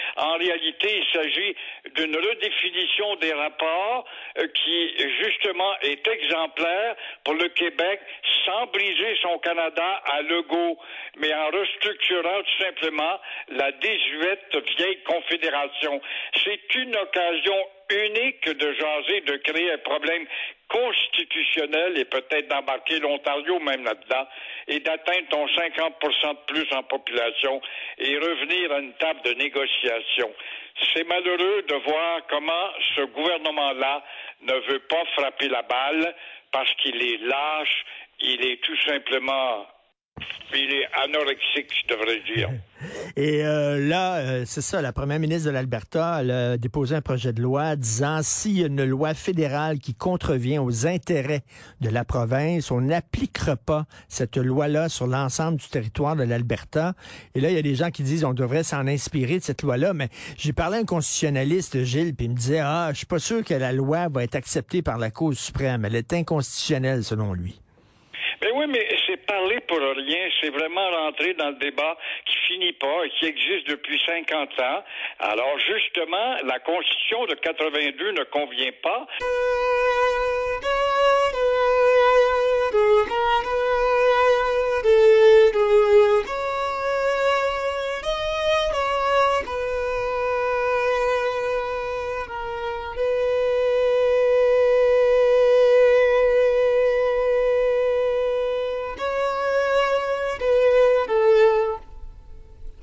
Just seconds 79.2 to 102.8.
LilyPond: \new Staff \with { instrumentName = "violin" } { \time 4/4 \tempo 4 = 85 b'2 cis''4 b'4~ | b'4 gis'8 ais'8 b'2 | a'4 gis'4 cis''2~ | cis''8 dis''4 cis''4 b'4.~ |
b'2~ b'8 ais'4 b'8~ | b'1~ | b'1 | cis''2 b'4 a'4 | }